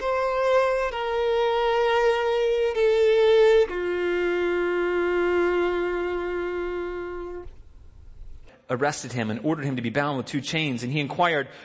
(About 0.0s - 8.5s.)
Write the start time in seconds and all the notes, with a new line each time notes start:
0.00 C5
0.91 A#4
2.74 A4
3.68 F4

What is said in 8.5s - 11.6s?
arrested him and ordered him to be bound with two chains. And he inquired